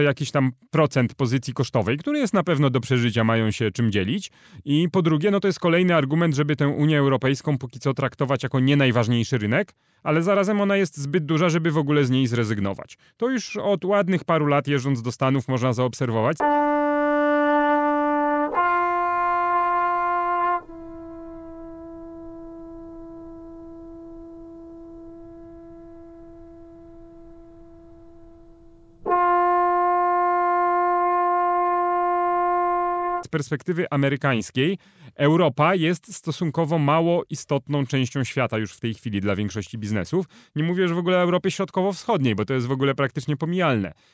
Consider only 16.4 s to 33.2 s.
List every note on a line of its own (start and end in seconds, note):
16.40 18.51 D4
18.55 20.62 F4
20.62 29.04 E4
29.06 33.23 F4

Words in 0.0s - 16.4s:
jakiś tam procent pozycji kosztowej, który jest na pewno do przeżycia, mają się czym dzielić. I po drugie, no to jest kolejny argument, żeby tę Unię Europejską póki co traktować jako nie najważniejszy rynek, ale zarazem ona jest zbyt duża, żeby w ogóle z niej zrezygnować. To już od ładnych paru lat jeżdżąc do Stanów można zaobserwować.